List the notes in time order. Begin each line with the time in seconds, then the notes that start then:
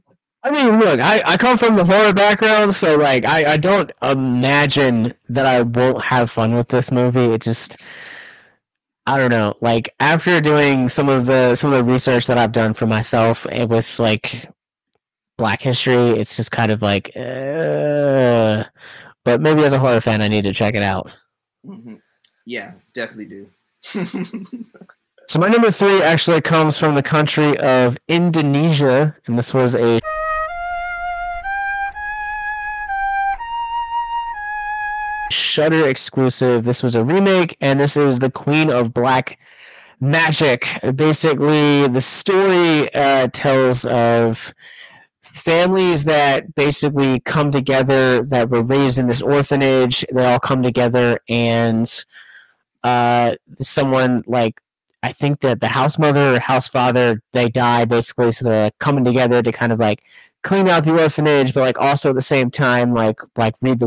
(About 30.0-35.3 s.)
30.02 D#5
30.47 F5
31.42 G5
31.93 G#5
32.87 G5
33.38 A#5
34.33 G#5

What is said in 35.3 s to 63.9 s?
Shudder exclusive. This was a remake, and this is the Queen of Black Magic. Basically, the story uh, tells of families that basically come together that were raised in this orphanage. They all come together, and uh, someone like I think that the house mother or house father they die basically, so they're like coming together to kind of like clean out the orphanage, but like also at the same time like like read the